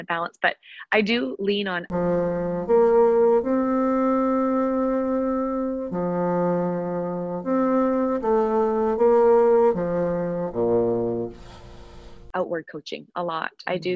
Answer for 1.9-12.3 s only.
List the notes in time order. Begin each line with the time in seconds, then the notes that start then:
1.90 F3
2.66 A#3
3.42 C4
5.90 F3
7.43 C4
8.21 A3
8.97 A#3
9.74 F3
10.52 A#2